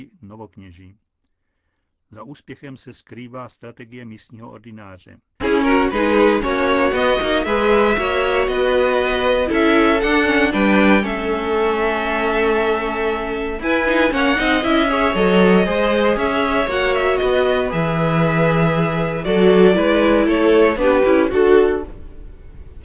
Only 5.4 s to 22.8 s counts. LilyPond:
<<
  \new Staff \with { instrumentName = "violin" } { \time 4/4 \tempo 4 = 117 gis'8 ais'8 b'4 cis''4 dis''4 | e''2 dis''2 | e''4 fis''4 g''4 e''4~ | e''1 |
gis''4 fis''4 e''4 dis''4~ | dis''4 e''4 fis''8 e''8 dis''4 | e''2. d''4~ | d''4 cis''4 b'4 a'4 | }
  \new Staff \with { instrumentName = "violin" } { \time 4/4 e'8 fis'8 gis'4 fis'2 | b'4 cis''4 b'2 | a'2 b'4 a'4~ | a'1 |
b'4 cis''8 dis''4 cis''4. | c''4 cis''2 b'4~ | b'2. a'4 | b'4 a'4 g'4 fis'4 | }
  \new Staff \with { instrumentName = "viola" } { \time 4/4 cis'4 dis'4 cis'4 b8 dis'8 | gis'4 fis'2. | e'4 d'8 cis'8 d'4 cis'4~ | cis'1 |
e'8 dis'8 cis'8 dis'8 e'8 gis'8 a'4 | gis'2 fis'2 | gis'2. fis'4 | e'2 d'8 e'8 fis'4 | }
  \new Staff \with { instrumentName = "cello" } { \time 4/4 cis'4 gis4 ais4 b8 ais8 | gis4 ais4 b2 | cis'4 d'4 g4 a4~ | a1 |
e'4 ais8 c'8 cis'4 fis4 | gis4 cis'4 ais4 b4 | e2. fis4 | gis4 a4 b8 cis'8 d'4 | }
>>